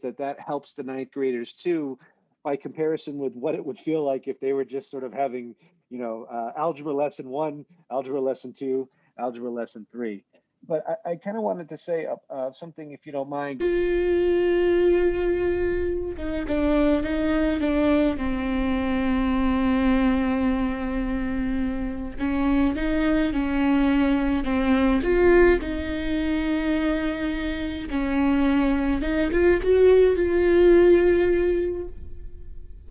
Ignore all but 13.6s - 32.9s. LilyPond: \new Staff \with { instrumentName = "viola" } { \time 4/4 \tempo 4 = 105 f'1~ | f'8 dis'8 d'4 dis'4 d'4 | c'1~ | c'2. cis'4 |
dis'4 cis'2 c'4 | f'4 dis'2.~ | dis'4 cis'2 dis'8 f'8 | fis'4 f'2. | }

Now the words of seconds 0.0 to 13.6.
that that helps the ninth graders too, by comparison with what it would feel like if they were just sort of having, you know, uh, algebra lesson one, algebra lesson two, algebra lesson three. But I, I kind of wanted to say uh, uh, something, if you don't mind,